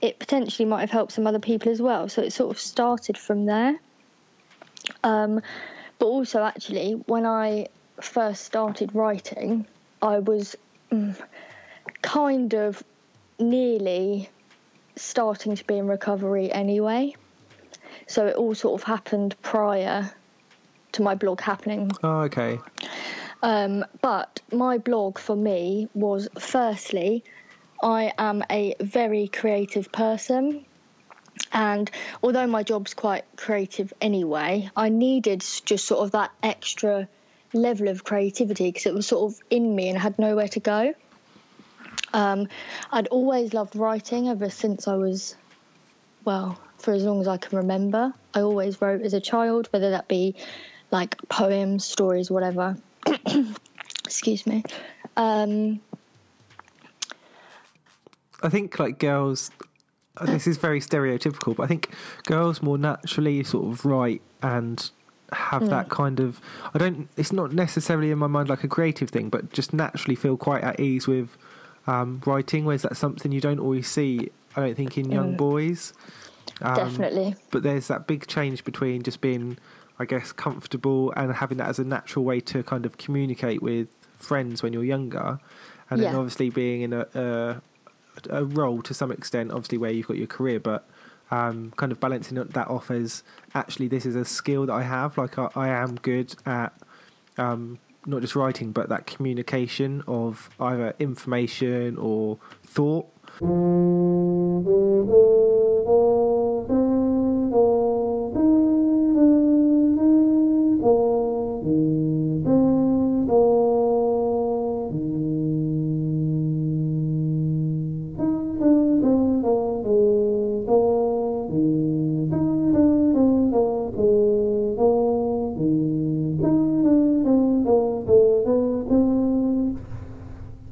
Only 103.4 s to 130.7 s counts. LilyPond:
\new Staff \with { instrumentName = "tuba" } { \time 4/4 \tempo 4 = 73 f4. g8 a4 ais4 | c'4 ais4 dis'4 d'4 | dis'4 ais4 dis4 c'4 | ais2 dis2~ |
dis2 dis'8 d'8 c'8 ais8 | gis4 ais4 dis4 dis'8 d'8 | c'8 ais8 gis4 ais4 dis4 | dis'8 d'8 c'8 ais8 a8 b8 c'4 | }